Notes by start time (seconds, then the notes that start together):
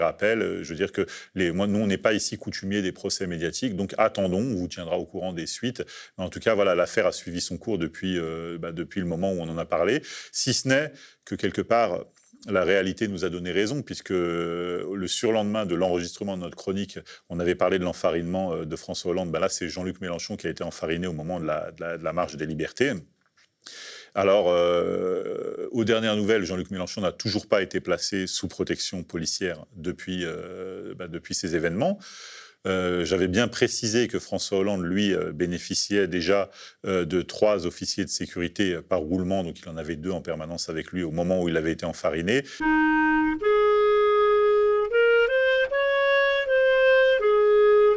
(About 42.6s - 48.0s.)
42.60 D#4
43.40 G#4
44.90 A#4
45.27 C5
45.70 C#5
46.46 C5
47.20 G#4